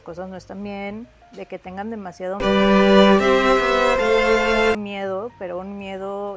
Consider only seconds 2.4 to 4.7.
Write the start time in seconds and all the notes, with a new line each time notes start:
2.40 G3 G4 B4 D5
3.19 C4 C5 E5
3.59 B3
3.97 A3 A4 F5